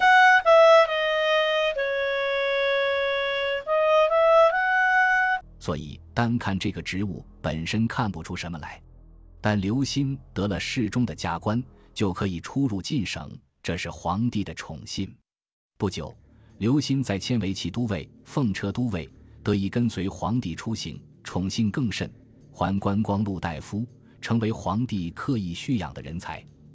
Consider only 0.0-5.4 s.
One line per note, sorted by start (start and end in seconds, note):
0.00 0.41 F#5
0.44 0.86 E5
0.86 1.74 D#5
1.75 3.63 C#5
3.66 4.09 D#5
4.09 4.51 E5
4.51 5.39 F#5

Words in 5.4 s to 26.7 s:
所以单看这个职务本身看不出什么来。但刘歆得了侍中的加官，就可以出入晋省，这是皇帝的宠信。不久，刘歆在迁为骑都尉、奉车都尉，得以跟随皇帝出行，宠幸更甚，还官光禄大夫。成为皇帝刻意蓄养的人才，